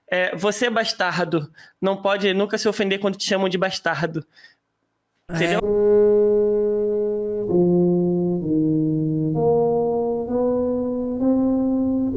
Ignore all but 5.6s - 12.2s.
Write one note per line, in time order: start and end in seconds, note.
5.60 7.48 G#3
7.48 8.41 F3
8.41 9.34 D#3
9.34 10.27 A#3
10.27 11.19 B3
11.19 12.13 C4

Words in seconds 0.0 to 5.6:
você bastardo não pode nunca se ofender quando te chamam de bastardo. Entendeu?